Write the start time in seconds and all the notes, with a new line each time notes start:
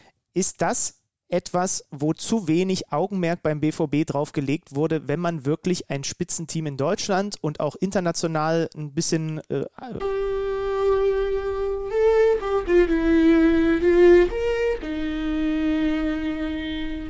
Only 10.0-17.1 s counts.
10.00 G4
11.90 A4
12.40 G4
12.67 F4
12.88 E4
13.81 F4
14.30 A#4
14.82 D#4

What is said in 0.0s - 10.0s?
Ist das etwas, wo zu wenig Augenmerk beim BVB drauf gelegt wurde, wenn man wirklich ein Spitzenteam in Deutschland und auch international ein bisschen, äh,